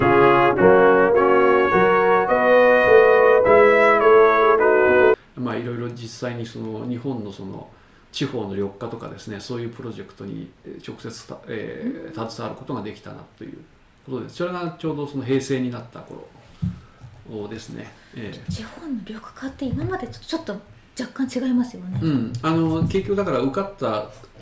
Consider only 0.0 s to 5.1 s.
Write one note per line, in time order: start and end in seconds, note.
0.00 0.56 C#3
0.00 0.56 C#4
0.00 0.55 F4
0.00 0.56 G#4
0.55 1.12 F#3
0.55 1.16 A#3
0.55 1.12 C#4
0.55 1.14 F#4
1.12 1.69 A#3
1.12 1.71 C#4
1.12 1.70 F#4
1.12 2.27 C#5
1.70 2.28 F#3
1.70 3.42 F#4
1.70 2.27 A#4
2.27 2.85 B3
2.27 3.99 B4
2.27 3.42 D#5
2.86 3.43 A3
3.44 4.01 G#3
3.44 4.58 E4
3.44 4.00 E5
4.00 4.87 A3
4.00 4.41 A4
4.00 4.57 C#5
4.41 4.56 G#4
4.58 5.14 D#4
4.58 5.14 F#4
4.58 5.14 B4
4.88 5.00 B3
5.00 5.14 A3